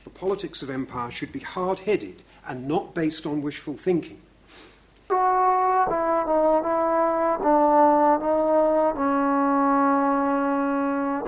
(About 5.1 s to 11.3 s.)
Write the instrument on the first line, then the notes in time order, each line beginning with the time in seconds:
trombone
5.10 F#4
5.89 E4
6.26 D#4
6.62 E4
7.43 D4
8.19 D#4
8.94 C#4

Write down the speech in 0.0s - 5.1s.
the politics of empire should be hard headed and not based on wishful thinking.